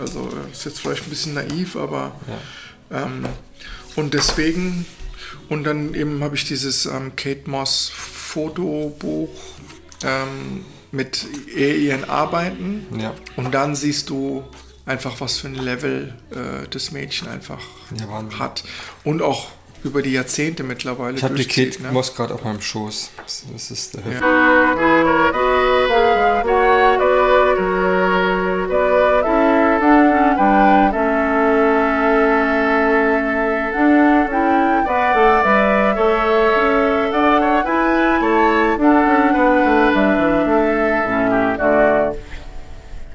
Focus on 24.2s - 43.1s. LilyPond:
<<
  \new Staff \with { instrumentName = "flute" } { \time 4/4 \tempo 4 = 107 b'4. cis''8 dis''4 f''4 | fis''4 d''4 cis''2 | d''4 e''4 fis''4 g''4 | e''1~ |
e''4 fis''4 g''4 fis''4 | e''2. fis''4 | gis''4 a''4 fis''2 | e''2. d''4 | }
  \new Staff \with { instrumentName = "oboe" } { \time 4/4 fis'4 gis'8 ais'8 b'2 | cis''4 b'4 ais'2 | b'4 a'2 b'4 | a'1~ |
a'2. d''4~ | d''4 cis''2 d''8 cis''8 | b'4 cis''4 a'4 b'4~ | b'4 a'4. g'8 fis'4 | }
  \new Staff \with { instrumentName = "clarinet" } { \time 4/4 dis'4 e'4 fis'4 gis'4 | fis'1~ | fis'4 e'4 d'8 cis'8 d'4 | cis'1~ |
cis'4 d'4 e'4 b'8 a'8 | b'4 a'2. | e'2 d'2~ | d'2 cis'4 a4 | }
  \new Staff \with { instrumentName = "bassoon" } { \time 4/4 b4 e4 b4 ais8 gis8 | ais4 b4 fis2 | b4 cis'4 d'4 g4 | a1~ |
a4 d'4 cis'4 b8 a8 | g4 a4 cis'4 d'4 | e'4 a4 d'8 cis'8 b8 a8 | g8 e8 a4 a,4 d4 | }
>>